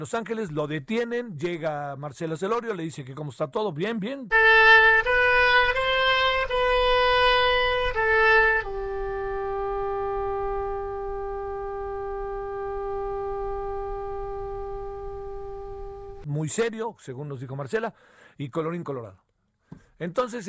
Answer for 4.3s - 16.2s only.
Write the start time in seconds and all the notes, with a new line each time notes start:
4.31 A4
5.05 B4
5.74 C5
6.49 B4
7.94 A4
8.63 G4